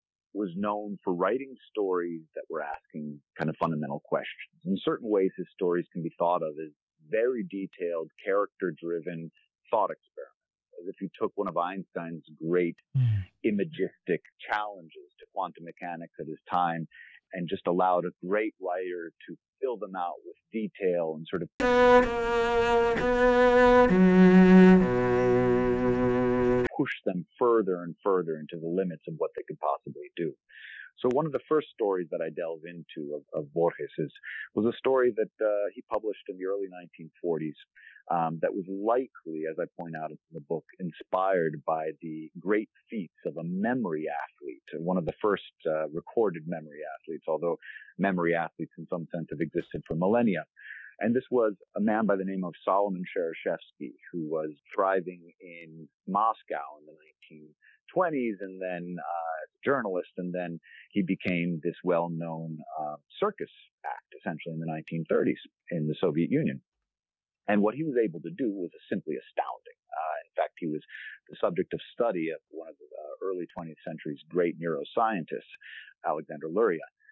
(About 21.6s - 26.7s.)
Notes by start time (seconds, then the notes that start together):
21.60 B3
22.03 A#3
22.99 B3
23.89 F#3
24.80 B2